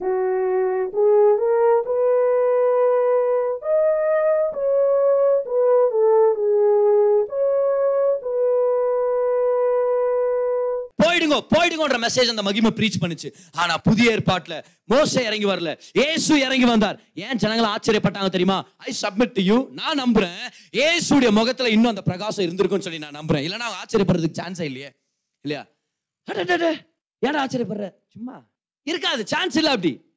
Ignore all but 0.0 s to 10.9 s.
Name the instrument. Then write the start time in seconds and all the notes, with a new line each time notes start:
horn
0.00 F#4
0.93 G#4
1.38 A#4
1.85 B4
3.62 D#5
4.53 C#5
5.45 B4
5.90 A4
6.34 G#4
7.29 C#5
8.22 B4